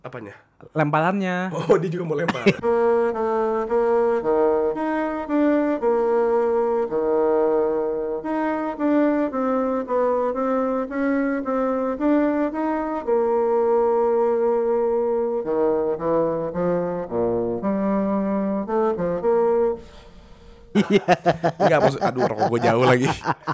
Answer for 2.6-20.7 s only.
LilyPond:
\new Staff \with { instrumentName = "bassoon" } { \time 4/4 \tempo 4 = 112 ais4 a4 ais4 dis4 | dis'4 d'4 ais2 | dis2~ dis8 dis'4 d'8~ | d'8 c'4 b4 c'4 cis'8~ |
cis'8 c'4 d'4 dis'4 ais8~ | ais1 | dis4 e4 f4 ais,4 | g2 a8 f8 ais4 | }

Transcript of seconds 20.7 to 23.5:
Iya. Enggak maksud aduh rokok gue jauh lagi.